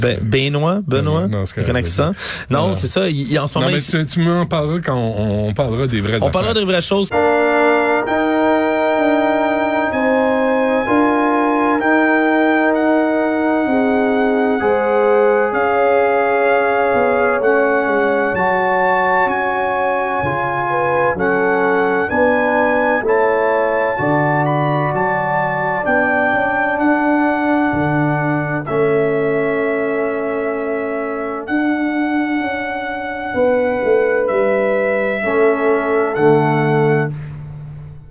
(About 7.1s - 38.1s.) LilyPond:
<<
  \new Staff \with { instrumentName = "trumpet" } { \time 4/4 \tempo 4 = 64 f''4 g''2 gis''4~ | gis''4 g''4 fis''2~ | fis''4 f''2 fis''4 | a''4 gis''2 fis''4 |
gis''4 a''4. b''8 a''4 | g''4 fis''2 e''4~ | e''2 fis''2~ | fis''4 e''2 fis''4 | }
  \new Staff \with { instrumentName = "horn" } { \time 4/4 ais'2. c''4 | ais'2. gis'4 | c''4 cis''2.~ | cis''2~ cis''8 b'8 a'4 |
b'4 cis''4 d''2~ | d''4 a'2.~ | a'1 | b'2 a'2 | }
  \new Staff \with { instrumentName = "trombone" } { \time 4/4 d'4 dis'2. | f'4 dis'2. | gis'2. cis'4 | fis'2 f'4 cis'4 |
d'4 e'4 fis'2 | d'2. cis'4~ | cis'2 d'2~ | d'2 cis'4 a4 | }
  \new Staff \with { instrumentName = "tuba" } { \time 4/4 ais4 dis'4 d'4 c'4 | d'4 dis'2 c'4 | gis4 cis'4. b8 a8 gis8 | fis4 cis'4 cis4 fis4 |
b4 a4 d4 fis4 | b8 cis'8 d'4 d4 a4~ | a2 d'4 cis'4 | b8 a8 g4 a4 d4 | }
>>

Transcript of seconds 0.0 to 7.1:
Benoît, Benoît? Non, c'est Non, c'est ça. Il, en ce moment. Non, mais tu, m'en parleras quand on, parlera des vraies On parlera des vraies choses